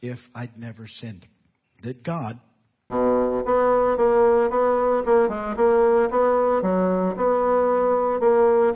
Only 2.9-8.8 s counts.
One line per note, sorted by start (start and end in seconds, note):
2.90 3.43 B2
3.45 3.97 B3
3.97 4.49 A#3
4.49 5.02 B3
5.05 5.28 A#3
5.28 5.55 G#3
5.56 6.09 A#3
6.10 6.62 B3
6.62 7.15 F#3
7.16 8.20 B3
8.20 8.73 A#3